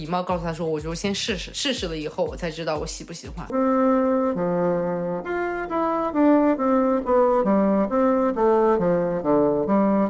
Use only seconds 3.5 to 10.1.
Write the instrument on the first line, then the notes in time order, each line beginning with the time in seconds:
bassoon
3.50 C4
4.34 F3
5.24 F4
5.69 E4
6.13 D4
6.57 C4
7.05 B3
7.43 G3
7.89 C4
8.35 A3
8.78 F3
9.22 D3
9.66 G3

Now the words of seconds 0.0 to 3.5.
礼貌告诉他说，我就先试试，试试了以后，我才知道我喜不喜欢。